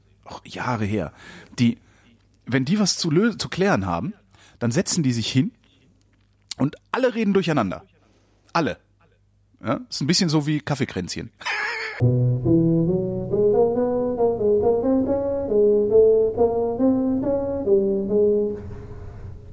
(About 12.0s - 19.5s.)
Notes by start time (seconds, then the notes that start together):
12.00 B2
12.44 E3
12.87 F#3
13.31 G#3
13.53 A#3
13.75 B3
14.17 A#3
14.38 G#3
14.62 A#3
14.82 C4
15.06 C#4
15.48 G#3
15.90 A3
16.37 A#3
16.78 C4
17.22 C#4
17.65 G3
18.08 G#3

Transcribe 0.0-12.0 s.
Auch Jahre her. Die, wenn die was zu, zu klären haben, dann setzen die sich hin und alle reden durcheinander. Alle. Ja, ist ein bisschen so wie Kaffeekränzchen.